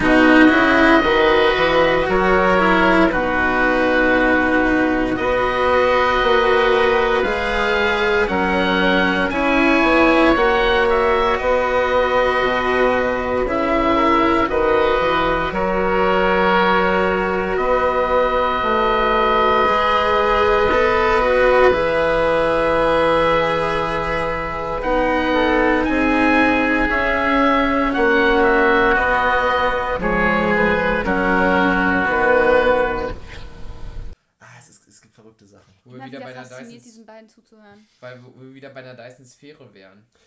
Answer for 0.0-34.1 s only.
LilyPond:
<<
  \new Staff \with { instrumentName = "oboe" } { \time 4/4 \tempo 4 = 58 dis''2 cis''4 b'4~ | b'4 dis''2 f''4 | fis''4 gis''4 fis''8 e''8 dis''4~ | dis''4 e''4 dis''4 cis''4~ |
cis''4 dis''2.~ | dis''4 e''2. | fis''4 gis''4 e''4 fis''8 e''8 | dis''4 cis''8 b'8 ais'4 b'4 | }
  \new Staff \with { instrumentName = "oboe" } { \time 4/4 fis'4 b'4 ais'4 fis'4~ | fis'4 b'2. | ais'4 cis''2 b'4~ | b'4. ais'8 b'4 ais'4~ |
ais'4 b'2.~ | b'1~ | b'8 a'8 gis'2 fis'4~ | fis'4 gis'4 fis'2 | }
  \new Staff \with { instrumentName = "cello" } { \time 4/4 dis'8 e'8 fis'4. e'8 dis'4~ | dis'4 fis'2 gis'4 | cis'4 e'4 fis'2~ | fis'4 e'4 fis'2~ |
fis'2. gis'4 | a'8 fis'8 gis'2. | dis'2 cis'2 | b4 gis4 cis'4 b4 | }
  \new Staff \with { instrumentName = "bassoon" } { \time 4/4 b,8 cis8 dis8 e8 fis4 b,4~ | b,4 b4 ais4 gis4 | fis4 cis'8 b8 ais4 b4 | b,4 cis4 dis8 e8 fis4~ |
fis4 b4 a4 gis4 | b4 e2. | b4 c'4 cis'4 ais4 | b4 f4 fis4 dis4 | }
>>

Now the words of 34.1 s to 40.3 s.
Ah, es, ist, es gibt verrückte Sachen. Wo wir wieder wieder bei Dyson, diesen beiden zuzuhören. weil wo wir wieder bei einer Dyson Sphäre wären.